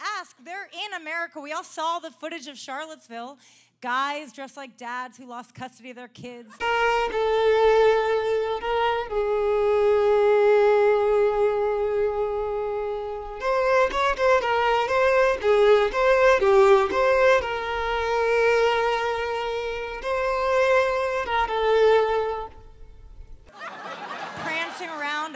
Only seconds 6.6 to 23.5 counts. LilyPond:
\new Staff \with { instrumentName = "violin" } { \time 4/4 \tempo 4 = 121 ais'4 a'2. | ais'4 gis'2.~ | gis'1~ | gis'4.~ gis'16 c''4 cis''8 c''8 ais'16~ |
ais'8. c''4 gis'4 c''4 g'16~ | g'8. c''4 ais'2~ ais'16~ | ais'2. c''4~ | c''4. ais'8 a'2 | }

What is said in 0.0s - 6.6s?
ask. They're in America. We all saw the footage of Charlottesville guys dressed like dads who lost custody of their kids,